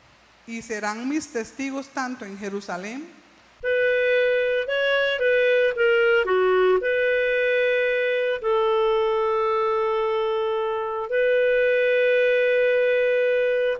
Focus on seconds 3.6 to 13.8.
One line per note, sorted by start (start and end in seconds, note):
3.63 4.67 B4
4.67 5.19 C#5
5.19 5.73 B4
5.76 6.25 A#4
6.25 6.78 F#4
6.80 8.41 B4
8.41 11.09 A4
11.09 13.77 B4